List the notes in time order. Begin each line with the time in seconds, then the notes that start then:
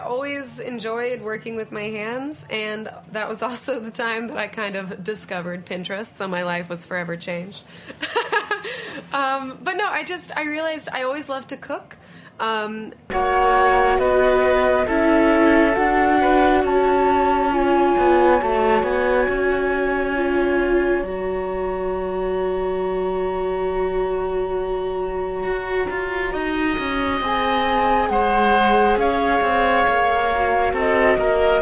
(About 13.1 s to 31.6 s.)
13.10 A#3 F#4 C#5 F#5
13.98 B3 B4 D#5
14.86 C#4 E4 A4 E5
15.72 D4 F#4 F#5
16.21 B4
16.63 C#4 C#5 A5
17.51 F4 G#5
17.97 B3
18.40 A3 F#4 A5
18.83 B3 G#5
19.28 C#4
20.16 F4
21.02 F#3 F#4 A#5
25.43 F#4
25.90 F4
26.32 D#4 D#5
26.78 C#4
27.20 C4 G#4 G#5
28.08 G#3 C5 F#5
28.96 C#4 C#5 F5
29.41 C4
29.87 A#3
30.34 F#4
30.73 C4 A4 D#5
31.17 A#3 A#4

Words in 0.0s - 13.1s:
always enjoyed working with my hands, and that was also the time that I kind of discovered Pinterest. So my life was forever changed. um, but no, I just I realized I always loved to cook. Um,